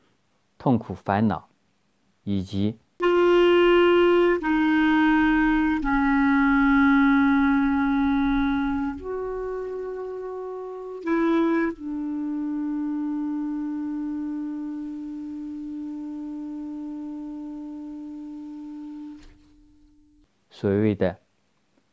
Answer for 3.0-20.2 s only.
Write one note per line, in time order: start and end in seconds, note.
3.00 4.40 F4
4.41 5.80 D#4
5.82 8.96 C#4
8.96 11.03 F#4
11.03 11.72 E4
11.72 19.22 D4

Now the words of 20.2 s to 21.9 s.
所谓的